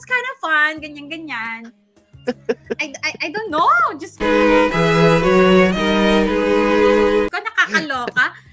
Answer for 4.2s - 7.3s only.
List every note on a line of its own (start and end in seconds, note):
4.20 4.68 G#3
4.20 4.71 D#4
4.20 4.45 G#4
4.20 4.71 B4
4.47 4.69 A#4
4.69 5.24 E3
4.69 5.21 G#4
4.69 5.72 B4
4.69 5.22 E5
5.21 5.76 F#3
5.21 5.72 F#4
5.21 5.72 C#5
5.72 6.28 G3
5.72 7.28 D#4
5.72 6.29 A#4
5.72 6.23 D#5
6.25 7.28 G#3
6.25 7.28 G#4
6.25 7.28 B4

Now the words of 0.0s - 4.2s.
kind of fun, ganyan-ganyan. I, I, I don't know, Diyos